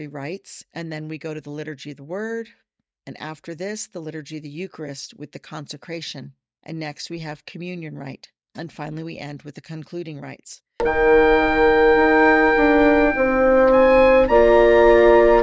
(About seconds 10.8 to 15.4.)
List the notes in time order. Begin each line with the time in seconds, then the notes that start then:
10.80 D#3 D#4 A#4 G5
11.96 D#4
12.56 D4
13.15 C4 C5
13.71 G#5
14.28 A#3 F4 D5 A#5